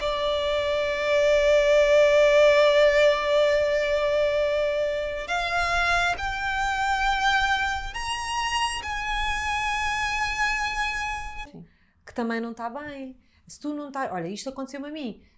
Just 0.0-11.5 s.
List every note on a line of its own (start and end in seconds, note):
0.00 5.27 D5
5.27 6.15 F5
6.17 7.93 G5
7.93 8.82 A#5
8.82 11.45 G#5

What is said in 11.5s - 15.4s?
Sim. que também não está bem. Se tu não estás. Olha, isto aconteceu-me a mim.